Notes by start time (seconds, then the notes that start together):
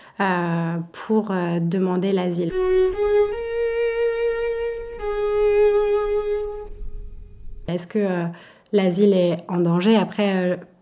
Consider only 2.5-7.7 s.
2.50 F#4
2.93 G#4
3.32 A#4
4.98 G#4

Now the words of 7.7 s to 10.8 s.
Est-ce que l'asile est en danger? Après,